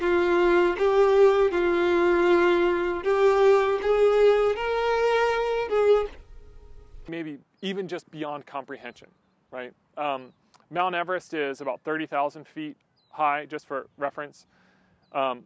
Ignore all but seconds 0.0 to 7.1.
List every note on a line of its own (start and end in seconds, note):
0.00 0.76 F4
0.78 1.51 G4
1.51 3.03 F4
3.03 3.79 G4
3.82 4.55 G#4
4.55 5.68 A#4
5.68 6.06 G#4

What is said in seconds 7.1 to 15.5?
maybe even just beyond comprehension, right? Um, Mount Everest is about 30,000 feet high, just for reference. Um,